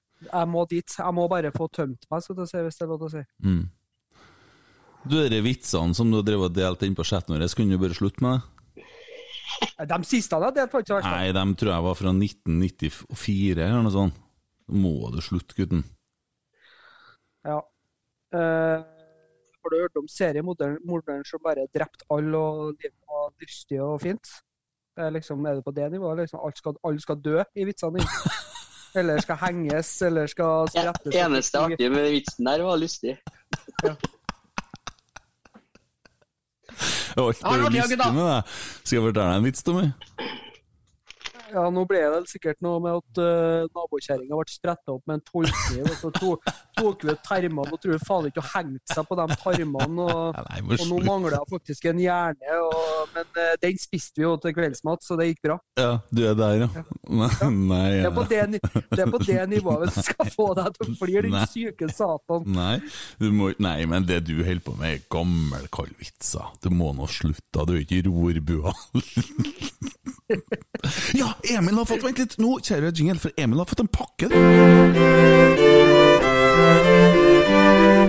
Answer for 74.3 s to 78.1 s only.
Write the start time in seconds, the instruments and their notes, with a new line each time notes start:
74.30 cello F3, viola A3, violin C4 F4
74.92 cello E3, viola C4, violin G4 C5
75.55 cello D3, viola F4, violin A4 D5
75.90 violin B4
76.20 cello C3, viola G4, violin C5 E5
76.53 cello E3
76.82 cello F3, viola A4, violin D5
77.12 cello D3, viola F4
77.44 cello G3, viola D4, violin B4
77.76 viola E4
77.93 viola F4